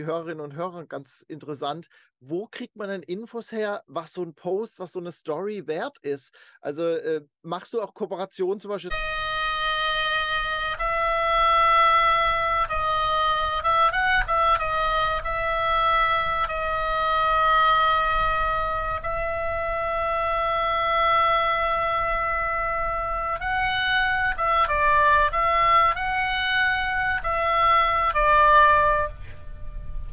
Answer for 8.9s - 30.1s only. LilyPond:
\new Staff \with { instrumentName = "oboe" } { \time 4/4 \tempo 4 = 95 dis''2. e''4~ | e''2 dis''4. e''8 | fis''8 e''8 dis''4 e''2 | dis''1 |
e''1~ | e''2. fis''4~ | fis''8 e''8 d''4 e''4 fis''4~ | fis''4 e''4. d''4. | }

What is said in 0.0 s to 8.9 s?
Hörerinnen und Hörer ganz interessant. Wo kriegt man denn Infos her, was so ein Post, was so eine Story wert ist? Also äh, machst du auch Kooperationen zum Beispiel,